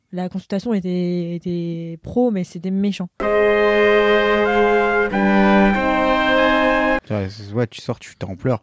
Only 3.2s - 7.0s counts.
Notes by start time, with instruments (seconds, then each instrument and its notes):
3.20 cello G#3, horn G#4, oboe C5, trumpet D#5
4.45 trumpet F5
5.10 cello G3, horn D4, oboe B4, trumpet G5
5.73 cello C4, horn D#4, oboe C5
6.37 trumpet G#5